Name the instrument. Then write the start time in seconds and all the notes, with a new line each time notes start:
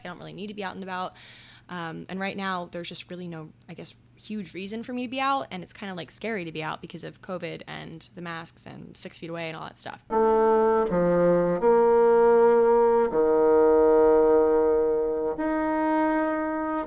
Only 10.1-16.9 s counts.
bassoon
10.10 A3
10.89 F3
11.60 A#3
13.10 D#3
15.37 D#4